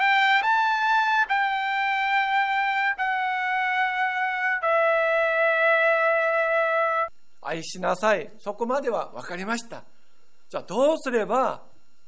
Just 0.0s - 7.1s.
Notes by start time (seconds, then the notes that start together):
0.00 G5
0.42 A5
1.28 G5
2.97 F#5
4.61 E5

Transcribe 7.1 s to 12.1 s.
愛しなさい。そこまでは分かりました。じゃあどうすれば